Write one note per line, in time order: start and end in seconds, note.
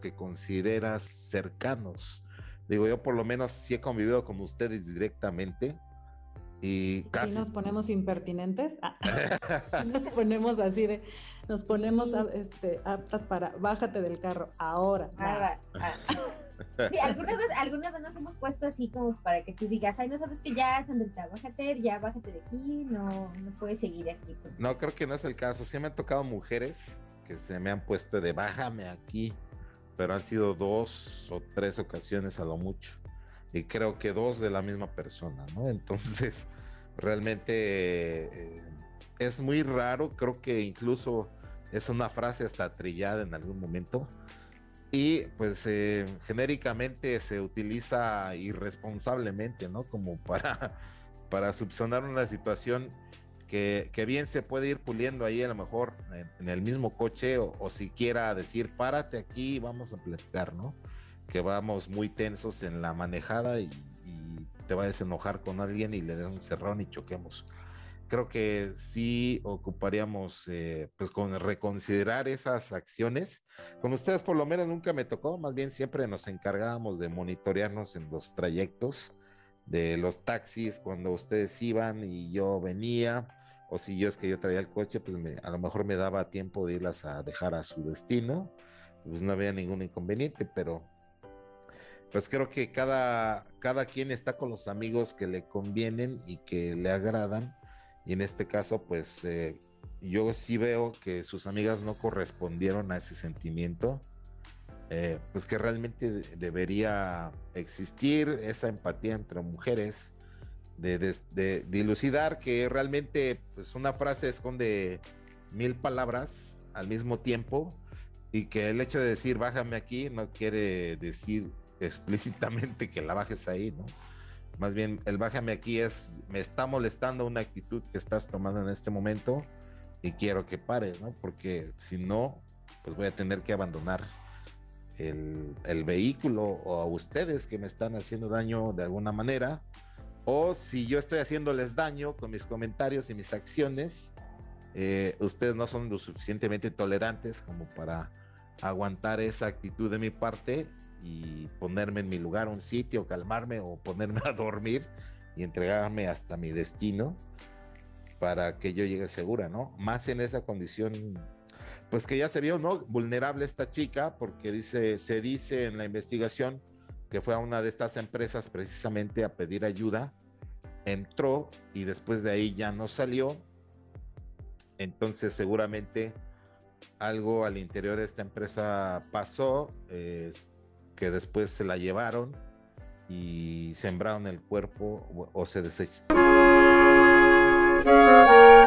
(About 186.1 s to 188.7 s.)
186.10 187.80 C#3
186.10 187.83 F4
186.10 187.85 G#4
186.10 187.83 C#5
187.83 188.04 C#4
187.83 188.25 G#4
187.83 188.66 C#5
187.83 188.25 F5
188.04 188.26 C4
188.25 188.66 A#3
188.25 188.66 A#4
188.25 188.66 G5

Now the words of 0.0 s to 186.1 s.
que consideras cercanos Digo, yo por lo menos sí he convivido con ustedes directamente. Y casi... nos ponemos impertinentes, ah, nos ponemos así de, nos ponemos este, aptas para, bájate del carro, ahora. Ah, ah. Sí, algunas veces, algunas veces nos hemos puesto así como para que tú digas, ay, no sabes que ya, Sandrita, bájate, ya bájate de aquí, no, no puedes seguir aquí. No, creo que no es el caso. Sí me han tocado mujeres que se me han puesto de bájame aquí pero han sido dos o tres ocasiones a lo mucho. Y creo que dos de la misma persona, ¿no? Entonces, realmente eh, es muy raro, creo que incluso es una frase hasta trillada en algún momento. Y pues eh, genéricamente se utiliza irresponsablemente, ¿no? Como para, para subsanar una situación que, bien se puede ir puliendo ahí a lo mejor en, el mismo coche o, siquiera decir, párate aquí vamos a platicar, ¿no? Que vamos muy tensos en la manejada y, te vayas a enojar con alguien y le des un cerrón y choquemos. Creo que sí ocuparíamos, eh, pues, con reconsiderar esas acciones. Con ustedes, por lo menos, nunca me tocó, más bien siempre nos encargábamos de monitorearnos en los trayectos de los taxis cuando ustedes iban y yo venía o si yo es que yo traía el coche, pues a lo mejor me daba tiempo de irlas a dejar a su destino, pues no había ningún inconveniente, pero pues creo que cada, cada quien está con los amigos que le convienen y que le agradan, y en este caso, pues eh, yo sí veo que sus amigas no correspondieron a ese sentimiento, eh, pues que realmente debería existir esa empatía entre mujeres de, dilucidar que realmente pues, una frase esconde mil palabras al mismo tiempo y que el hecho de decir bájame aquí no quiere decir explícitamente que la bajes ahí, ¿no? Más bien el bájame aquí es me está molestando una actitud que estás tomando en este momento y quiero que pares, ¿no? Porque si no, pues voy a tener que abandonar el, el vehículo o a ustedes que me están haciendo daño de alguna manera o si yo estoy haciéndoles daño con mis comentarios y mis acciones, eh, ustedes no son lo suficientemente tolerantes como para aguantar esa actitud de mi parte y ponerme en mi lugar, un sitio, calmarme o ponerme a dormir y entregarme hasta mi destino para que yo llegue segura, ¿no? Más en esa condición, pues que ya se vio, ¿no? Vulnerable esta chica, porque dice, se dice en la investigación que fue a una de estas empresas precisamente a pedir ayuda, entró y después de ahí ya no salió. Entonces seguramente algo al interior de esta empresa pasó, que después se la llevaron y sembraron el cuerpo o, se